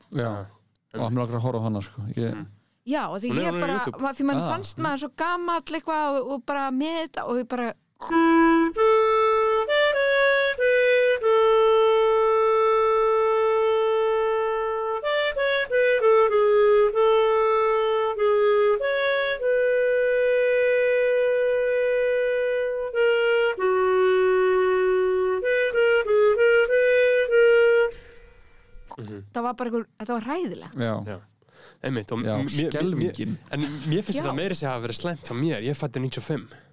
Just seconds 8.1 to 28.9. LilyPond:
\new Staff \with { instrumentName = "clarinet" } { \time 4/4 \tempo 4 = 97 e'4 a'4. d''8 cis''4 | b'4 a'2.~ | a'2.~ a'16 d''8 cis''16~ | cis''16 b'8 a'8 gis'4 a'4.~ a'16~ |
a'16 gis'4 cis''4 b'4.~ b'16~ | b'1 | ais'4 fis'2. | b'8 ais'8 gis'8 ais'8 b'4 ais'4 | }